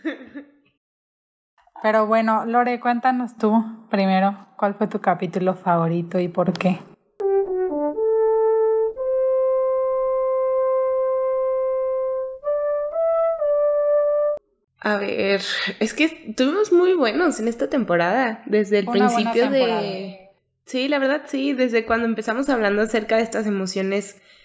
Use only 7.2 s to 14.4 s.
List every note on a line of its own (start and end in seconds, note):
7.20 7.45 G4
7.46 7.69 F#4
7.69 7.94 D4
7.94 8.93 A4
8.96 12.42 C5
12.42 12.92 D5
12.92 13.38 E5
13.38 14.37 D5